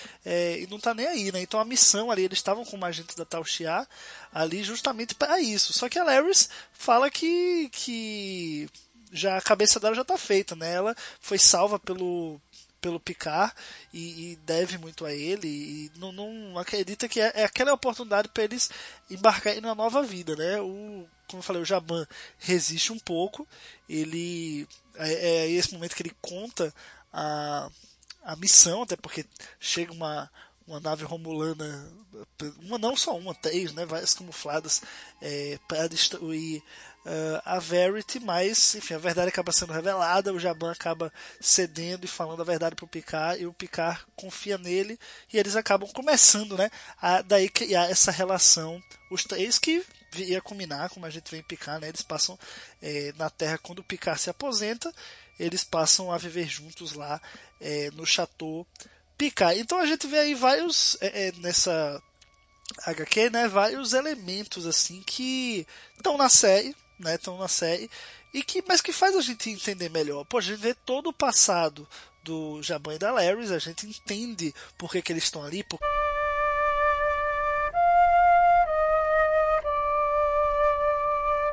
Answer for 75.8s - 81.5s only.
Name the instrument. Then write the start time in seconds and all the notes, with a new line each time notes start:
flute
75.81 D5
77.72 F5
78.65 D#5
79.63 D5